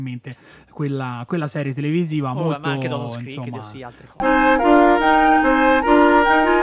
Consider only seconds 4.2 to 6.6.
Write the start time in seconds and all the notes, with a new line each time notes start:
4.20 C4 D#4 C5 G#5
4.58 D4 F4 A#4 F5
4.99 D#4 G5
5.41 C4 C5 G#5
5.81 D4 F4 A#4 A#5
6.24 D#4 G5
6.43 F4 G#5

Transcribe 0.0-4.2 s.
mente quella, quella serie televisiva Oh, molto... ma anche Creek, insomma, sì, altre cose.